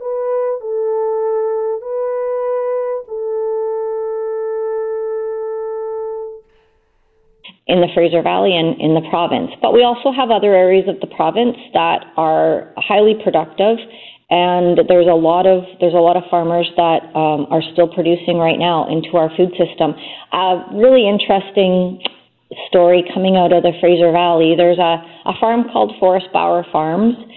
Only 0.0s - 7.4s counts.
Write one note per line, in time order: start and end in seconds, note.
0.00 0.60 B4
0.60 1.81 A4
1.81 3.04 B4
3.07 6.44 A4